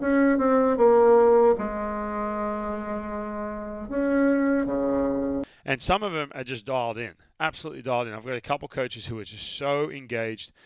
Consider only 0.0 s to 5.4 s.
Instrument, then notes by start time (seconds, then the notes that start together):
bassoon
0.00 C#4
0.38 C4
0.77 A#3
1.58 G#3
3.89 C#4
4.65 C#3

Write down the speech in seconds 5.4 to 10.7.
And some of them are just dialed in, absolutely dialed in. I've got a couple coaches who are just so engaged.